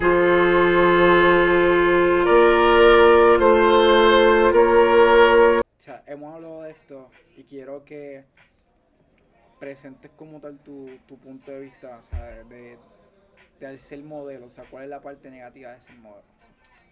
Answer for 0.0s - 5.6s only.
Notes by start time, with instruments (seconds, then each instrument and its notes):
0.00 bassoon F3, clarinet F4, oboe A4, flute C5
2.24 bassoon A#3, oboe A#4, flute D5
3.38 bassoon A3, oboe C5, flute C5
4.52 bassoon A#3, oboe A#4, flute C#5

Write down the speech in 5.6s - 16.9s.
sea, hemos hablado de esto y quiero que presentes como tal tu, tu punto de vista, o sea, de al ser modelo, o sea, cuál es la parte negativa de ser modelo.